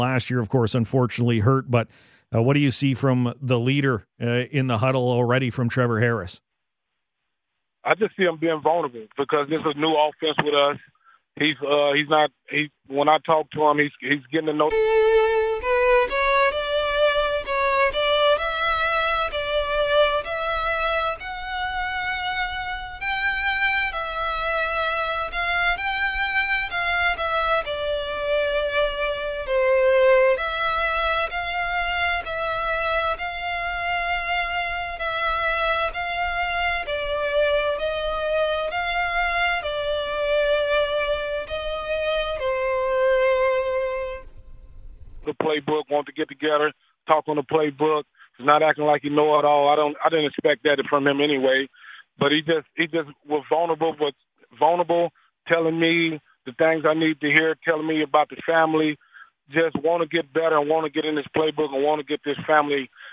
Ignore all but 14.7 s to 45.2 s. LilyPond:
\new Staff \with { instrumentName = "violin" } { \time 4/4 \tempo 4 = 65 a'4 b'8 cis''8 d''4 cis''8 d''8 | e''4 d''4 e''4 fis''4~ | fis''4 g''4 e''4. f''8 | g''4 f''8 e''8 d''2 |
c''4 e''4 f''4 e''4 | f''2 e''4 f''4 | d''4 dis''4 f''4 d''4~ | d''4 dis''4 c''2 | }